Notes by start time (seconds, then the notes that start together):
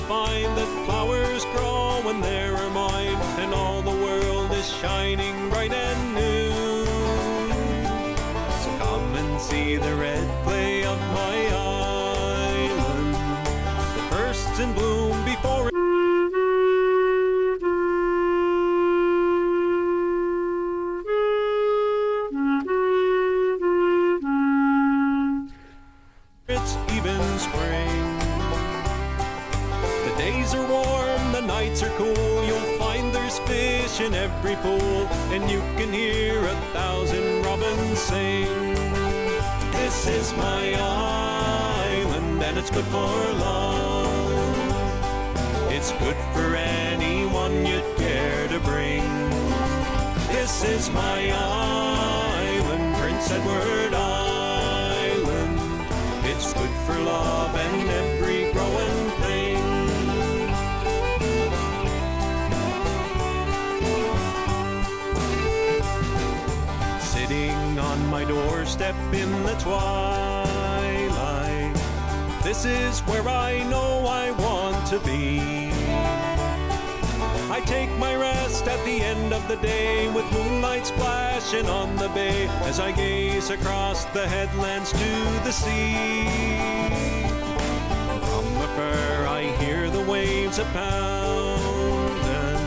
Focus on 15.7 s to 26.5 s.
15.70 F4
16.30 F#4
17.60 F4
21.04 G#4
22.30 C#4
22.64 F#4
23.58 F4
24.19 C#4